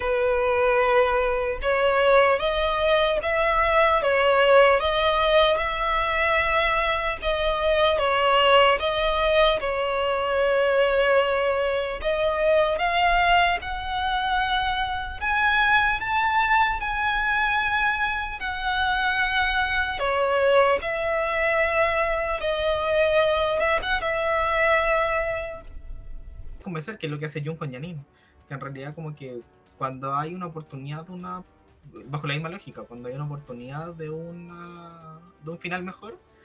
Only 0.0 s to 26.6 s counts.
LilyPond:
\new Staff \with { instrumentName = "violin" } { \time 4/4 \tempo 4 = 75 b'2 cis''4 dis''4 | e''4 cis''4 dis''4 e''4~ | e''4 dis''4 cis''4 dis''4 | cis''2. dis''4 |
f''4 fis''2 gis''4 | a''4 gis''2 fis''4~ | fis''4 cis''4 e''2 | dis''4. e''16 fis''16 e''2 | }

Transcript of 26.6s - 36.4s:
convencer, que es lo que hace Jun con Janine, que en realidad como que cuando hay una oportunidad de una, bajo la misma lógica, cuando hay una oportunidad de una de un final mejor,